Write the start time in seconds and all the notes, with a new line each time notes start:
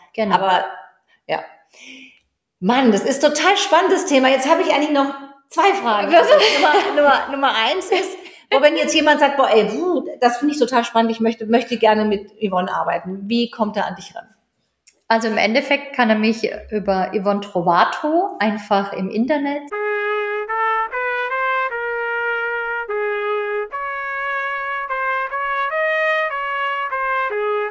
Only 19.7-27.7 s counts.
19.71 G#4
20.48 A4
20.91 B4
21.29 C5
21.70 A#4
22.88 G#4
23.71 C#5
24.89 C5
25.30 C#5
25.70 D#5
26.30 C#5
26.90 C5
27.30 G#4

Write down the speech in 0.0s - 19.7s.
genau. Aber, ja. Mann, das ist total spannendes Thema. Jetzt habe ich eigentlich noch zwei Fragen. Also, Nummer, Nummer, Nummer eins ist, wo wenn jetzt jemand sagt, boah, ey, das finde ich total spannend, ich möchte, möchte gerne mit Yvonne arbeiten. Wie kommt er an dich ran? Also im Endeffekt kann er mich über Yvonne Trovato einfach im Internet